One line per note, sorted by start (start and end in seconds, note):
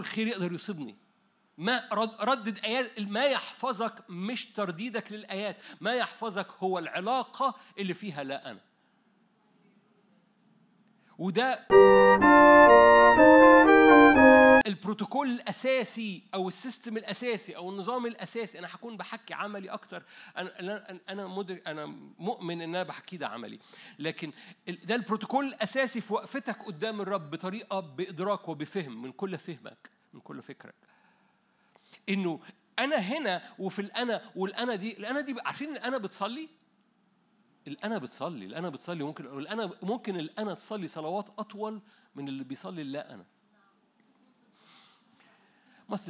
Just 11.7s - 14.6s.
11.70 12.19 G3
11.70 12.19 G4
11.70 12.19 B4
11.70 12.19 A#5
12.20 12.66 D4
12.20 13.15 F4
12.20 13.16 D5
12.20 12.69 A5
12.66 13.15 A#3
12.66 13.17 A#5
13.15 13.39 D#4
13.15 13.89 D#4
13.15 13.64 C5
13.15 13.66 A5
13.40 13.64 F4
13.64 13.88 G4
13.64 14.13 A#4
13.64 14.15 G5
13.88 14.13 D4
13.88 14.12 F4
14.14 14.61 C4
14.14 14.61 D#4
14.14 14.61 C5
14.14 14.61 G#5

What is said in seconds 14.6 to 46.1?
البروتوكول الأساسي أو ال system الأساسي أو النظام الأساسي. أنا هكون بحكي عملي أكتر. أنا أنا مدرك أنا مؤمن إن أنا بحكي ده عملي. لكن ده البروتوكول الأساسي في وقفتك قدام الرب بطريقة بإدراك وبفهم من كل فهمك من كل فكرك. إنه أنا هنا وفي الأنا والأنا دي الأنا دي عارفين الأنا بتصلي؟ الأنا بتصلي الأنا بتصلي ممكن الأنا ممكن الأنا تصلي صلوات أطول من اللي بيصلي اللا أنا. بس